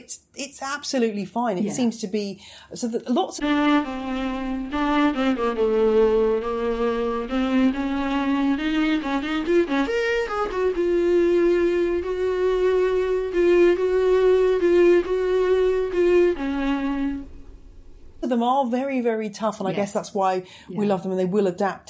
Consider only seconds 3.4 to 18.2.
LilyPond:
\new Staff \with { instrumentName = "viola" } { \time 4/4 \tempo 4 = 139 d'4 c'2 d'4 | c'8 ais8 a2 ais4~ | ais4 c'4 cis'2 | dis'4 cis'8 dis'8 f'8 cis'8 ais'4 |
gis'8 fis'8 f'2. | fis'2. f'4 | fis'2 f'4 fis'4~ | fis'4 f'4 cis'2 | }